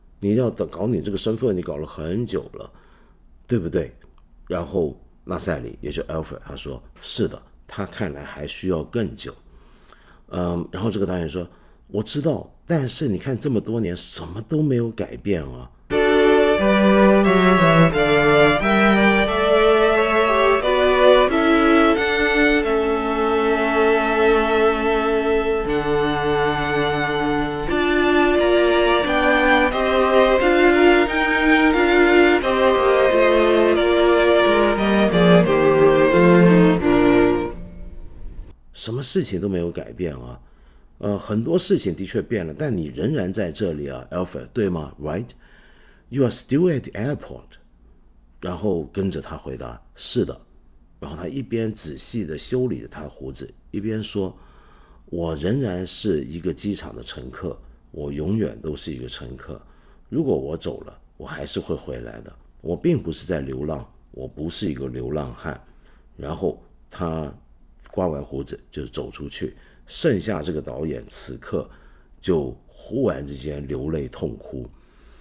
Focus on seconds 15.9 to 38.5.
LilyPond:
<<
  \new Staff \with { instrumentName = "violin" } { \time 4/4 \tempo 4 = 89 d''2 e''4 f''4 | g''4 e''2 d''4 | e''4 fis''4 e''2~ | e''2~ e''8 fis''4.~ |
fis''4. a''4 ais''4 g''8~ | g''8 dis''4 f''4 g''4 f''8~ | f''8 dis''2 d''4. | dis''8 d''8 c''2 ais'4 | }
  \new Staff \with { instrumentName = "violin" } { \time 4/4 a'4 b'4 cis''4 d''4 | e''8 d''4. cis''4 b'4 | a'1~ | a'1~ |
a'4. d''2~ d''8~ | d''8 c''4. ais'2~ | ais'8 c''2 ais'4.~ | ais'8 gis'8 g'4 f'8 dis'8 d'4 | }
  \new Staff \with { instrumentName = "viola" } { \time 4/4 fis'4 g'2 a'4 | ais'4 a'4. g'8 fis'4 | e'4 d'4 cis'2~ | cis'2~ cis'8 d'4.~ |
d'4. f'2 d'8~ | d'8 g'4 f'4 dis'4 f'8~ | f'8 g'4 f'2~ f'8 | ais2 a4 f4 | }
  \new Staff \with { instrumentName = "cello" } { \time 4/4 d'4 g4 fis8 e8 d4 | g4 a2 b4 | cis'4 d'4 a2~ | a2~ a8 d4.~ |
d4. d'4 ais4 b8~ | b8 c'4 d'4 dis'4 d'8~ | d'8 c'8 ais8 a4 ais4 gis8 | g8 f8 dis4 f4 ais,4 | }
>>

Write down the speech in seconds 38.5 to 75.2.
什么事情都没有改变啊。” 呃，很多事情的确变了，但你仍然在这里啊，Alfred，对吗？Right？You are still at the airport。然后跟着他回答：“是的。”然后他一边仔细的修理着他的胡子，一边说：“我仍然是一个机场的乘客，我永远都是一个乘客。如果我走了，我还是会回来的。我并不是在流浪，我不是一个流浪汉。”然后他刮完胡子就走出去。剩下这个导演此刻就忽然之间流泪痛哭。